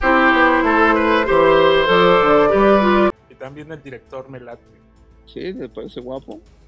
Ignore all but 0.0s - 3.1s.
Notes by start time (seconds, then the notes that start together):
0.01 C4 E4 G4 C5
0.32 B3
0.62 A3 A4
0.94 B4
1.25 E3 G4 C5
1.85 F3 A4 D5
2.20 D3
2.48 G3 G4 B4
2.81 F4